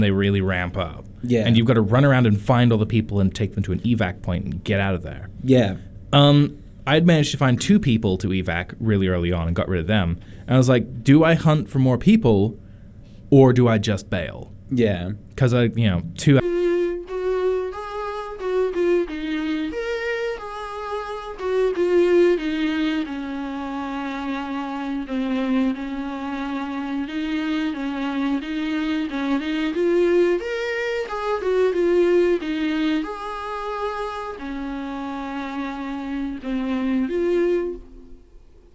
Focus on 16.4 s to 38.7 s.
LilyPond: \new Staff \with { instrumentName = "viola" } { \time 4/4 \tempo 4 = 90 f'4 fis'4 gis'4 fis'8 f'8 | dis'4 ais'4 gis'4. fis'8 | f'4 dis'4 cis'2~ | cis'4 c'4 cis'2 |
dis'4 cis'4 dis'4 cis'8 dis'8 | f'4 ais'4 gis'8 fis'8 f'4 | dis'4 gis'2 cis'4~ | cis'2 c'4 f'4 | }